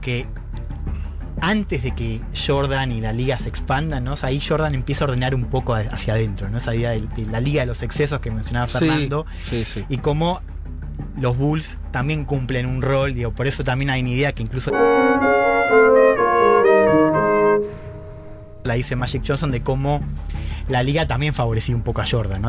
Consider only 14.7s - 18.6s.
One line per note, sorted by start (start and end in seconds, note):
14.70 14.95 A#3
14.70 15.67 C#4
14.70 15.19 A#4
14.70 15.20 F#5
14.95 15.19 C4
15.20 15.69 C#4
15.20 15.42 G#4
15.20 15.93 F5
15.42 15.66 A#4
15.67 16.17 A3
15.67 16.17 C4
15.67 16.16 C5
15.94 16.16 D#5
16.16 16.39 A#3
16.16 16.64 F4
16.16 17.13 A#4
16.16 16.64 C#5
16.39 16.61 G#3
16.61 16.85 G3
16.61 17.61 D#4
16.61 16.86 D#5
16.86 17.13 D#3
16.86 17.10 C#5
17.13 17.64 G#3
17.13 17.65 G#4
17.13 17.62 C5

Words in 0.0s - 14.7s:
que antes de que Jordan y la liga se expandan, ¿no? O sea, ahí Jordan empieza a ordenar un poco hacia adentro, ¿no? Esa idea de, de la liga de los excesos que mencionaba Sí, Fernando. sí, sí. Y cómo los Bulls también cumplen un rol, digo, por eso también hay una idea que incluso